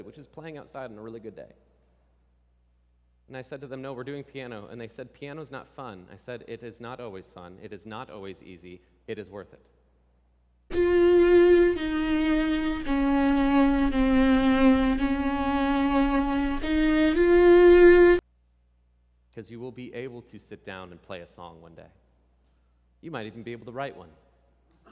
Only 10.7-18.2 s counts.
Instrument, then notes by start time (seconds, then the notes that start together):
viola
10.73 F4
11.76 D#4
12.86 C#4
13.91 C4
14.99 C#4
16.62 D#4
17.15 F4